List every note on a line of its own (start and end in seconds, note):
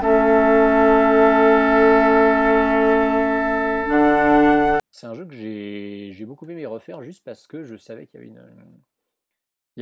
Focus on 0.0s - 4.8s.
0.00 3.89 A3
0.00 3.86 C#4
0.00 4.80 A4
0.00 3.89 E5
3.86 4.80 D3
3.86 4.77 D4
3.86 4.80 F#5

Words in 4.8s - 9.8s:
C'est un jeu que j'ai beaucoup aimé refaire juste parce que je savais qu'il y